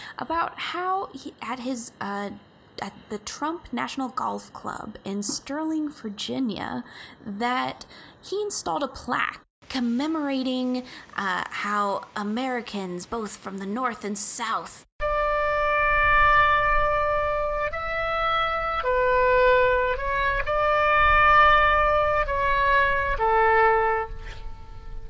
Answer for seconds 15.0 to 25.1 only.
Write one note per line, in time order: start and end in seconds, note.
15.00 17.71 D5
17.71 18.83 E5
18.83 19.97 B4
19.97 20.42 C#5
20.45 22.26 D5
22.26 23.17 C#5
23.18 24.09 A4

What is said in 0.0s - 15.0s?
about how he, at his uh, at the Trump National Golf Club in Sterling, Virginia, that he installed a plaque commemorating uh, how Americans, both from the North and South,